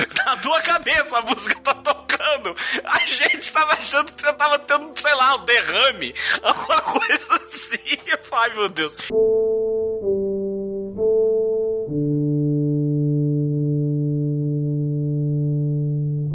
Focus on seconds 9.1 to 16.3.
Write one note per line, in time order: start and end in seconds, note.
9.10 10.01 A3
10.01 10.95 G3
10.96 11.87 A3
11.87 16.32 D3